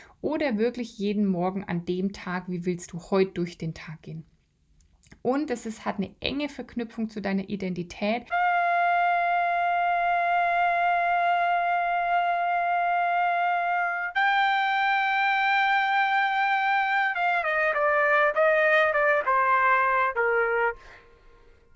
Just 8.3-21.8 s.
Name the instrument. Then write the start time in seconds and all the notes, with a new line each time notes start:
trumpet
8.30 F5
14.15 G5
17.15 F5
17.43 D#5
17.74 D5
18.35 D#5
18.93 D5
19.26 C5
20.15 A#4